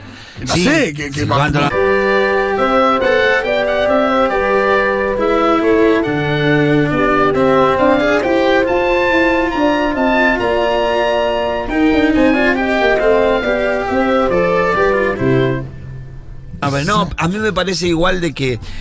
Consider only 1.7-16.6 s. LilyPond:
<<
  \new Staff \with { instrumentName = "oboe" } { \time 4/4 \tempo 4 = 138 d''2 e''4 fis''4 | g''8 fis''8 e''4 d''2 | e''4 cis''4 fis''2 | d''4 e''4 f''4 g''4 |
a''2 ais''4 a''4 | ais''2. g''4 | gis''4 g''4 f''2 | e''4 d''2 c''4 | }
  \new Staff \with { instrumentName = "horn" } { \time 4/4 b'2 c''2 | d''4. c''8 b'2~ | b'4 a'2. | g'2 d''4 c''4~ |
c''2 d''4 dis''4 | d''2. ais'4 | c''8 d''8 dis''2 d''4 | c''2 b'4 g'4 | }
  \new Staff \with { instrumentName = "cello" } { \time 4/4 g'2. a'4 | g'1 | e'2 d'2~ | d'4 c'4. gis'8 g'4 |
f'1~ | f'2. dis'4~ | dis'8 f'8 g'4 c'4 g'4~ | g'4 a'4 g'8 f'8 e'4 | }
  \new Staff \with { instrumentName = "tuba" } { \time 4/4 g2 c'4 b8 a8 | b4 c'4 g2 | gis4 a4 d2 | b4 c'4 d'4 e'4 |
f'4 e'4 d'4 c'4 | ais2. dis'8 d'8 | c'4. ais8 a4 b4 | c'4 f4 g4 c4 | }
>>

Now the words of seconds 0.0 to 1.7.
no Sí, sé, que... que la-